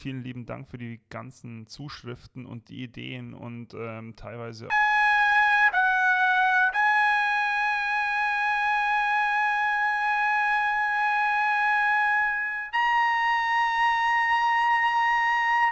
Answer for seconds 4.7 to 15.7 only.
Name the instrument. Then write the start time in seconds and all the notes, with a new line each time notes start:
trumpet
4.70 G#5
5.72 F#5
6.72 G#5
12.72 A#5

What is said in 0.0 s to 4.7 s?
vielen lieben Dank für die ganzen Zuschriften und die Ideen und ähm, teilweise